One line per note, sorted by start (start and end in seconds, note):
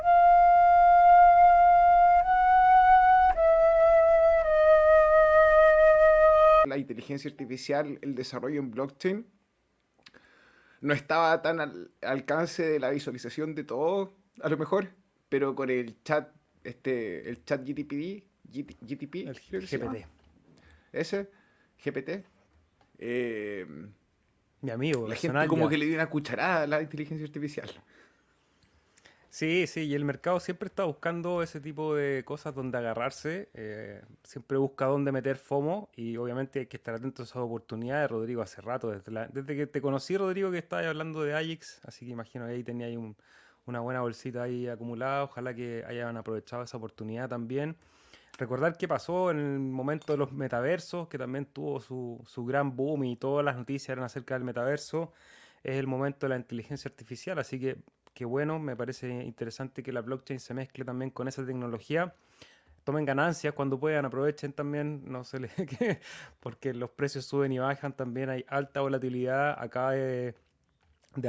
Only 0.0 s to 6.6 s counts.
0.00 2.21 F5
2.21 3.32 F#5
3.34 4.43 E5
4.43 6.65 D#5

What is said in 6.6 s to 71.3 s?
la inteligencia artificial, el desarrollo en blockchain. No estaba tan al alcance de la visualización de todo, a lo mejor, pero con el chat, este, el chat GTPD, GTP, el GPT. Ese, GPT. Eh, mi amigo. La gente como que le dio una cucharada a la inteligencia artificial. Sí, sí, y el mercado siempre está buscando ese tipo de cosas donde agarrarse, eh, siempre busca dónde meter FOMO y obviamente hay que estar atento a esas oportunidades, Rodrigo, hace rato, desde, desde que te conocí, Rodrigo, que estabas hablando de Ajax, así que imagino que ahí tenía ahí una buena bolsita ahí acumulada, ojalá que hayan aprovechado esa oportunidad también. Recordar qué pasó en el momento de los metaversos, que también tuvo su, su gran boom y todas las noticias eran acerca del metaverso. Es el momento de la inteligencia artificial, así que qué bueno, me parece interesante que la blockchain se mezcle también con esa tecnología. Tomen ganancias cuando puedan, aprovechen también, no se les porque los precios suben y bajan, también hay alta volatilidad. Acaba de, de